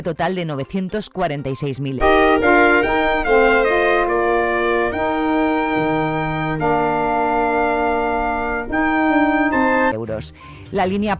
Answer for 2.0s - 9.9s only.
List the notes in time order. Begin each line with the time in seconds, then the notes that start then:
2.00 D#4 G4 A#4 D#5
2.41 D4 F4 F5
2.82 D#4 G5
3.24 A3 C4 C5 F5
3.64 F4 D#5
4.07 A#3 A#4 D5
4.92 D#4 G5
5.76 D#3
6.57 A#3 D4 F5
8.69 D#4 G5
9.09 D4
9.51 C4 C5 A5